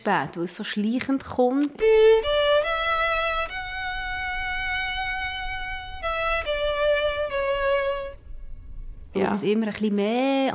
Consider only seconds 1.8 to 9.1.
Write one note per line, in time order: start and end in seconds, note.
1.80 2.22 A4
2.23 2.64 D5
2.64 3.48 E5
3.49 6.02 F#5
6.02 6.44 E5
6.45 7.30 D5
7.30 8.14 C#5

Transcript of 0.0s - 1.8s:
spät, weil es so schleichend kommt